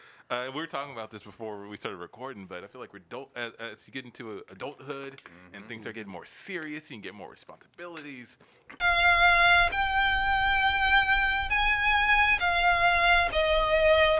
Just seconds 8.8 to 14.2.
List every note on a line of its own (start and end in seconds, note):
8.80 9.70 F5
9.71 11.49 G5
11.49 12.39 G#5
12.39 13.29 F5
13.31 14.19 D#5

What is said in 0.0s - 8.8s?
Uh, we were talking about this before we started recording, but I feel like we're adult as, as you get into adulthood and things are mm-hmm. getting more serious, you can get more responsibilities.